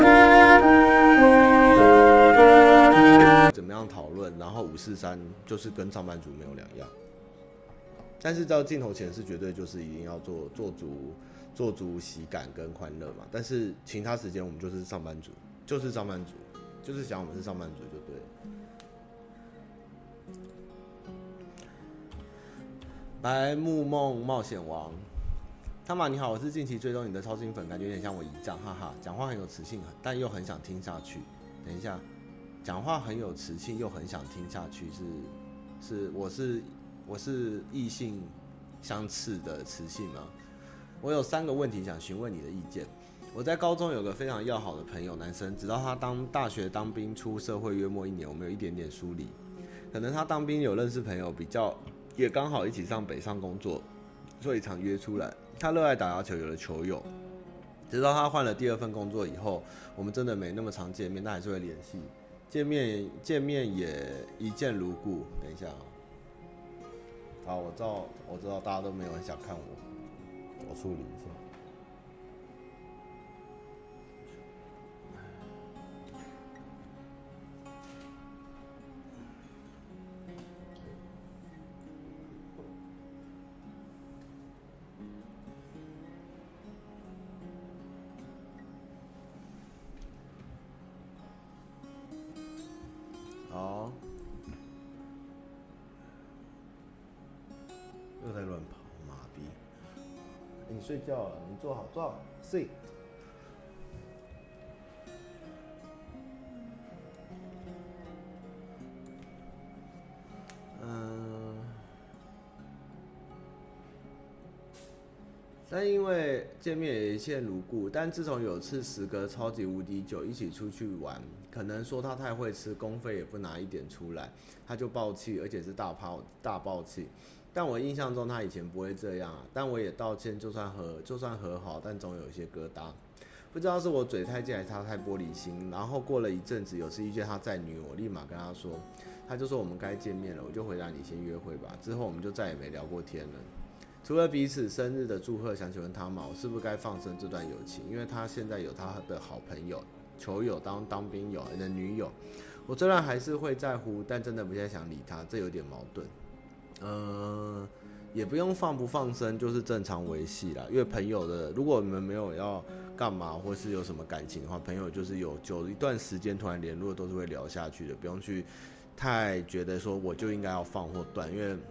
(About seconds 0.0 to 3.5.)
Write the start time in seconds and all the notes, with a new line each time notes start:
0.00 D4 F4 A#4 F5
0.59 D#4 G5
1.16 C4 C5
1.76 G#3 F5
2.35 A#3 D4 A#4
2.91 D#3 D#4 G5
3.23 D4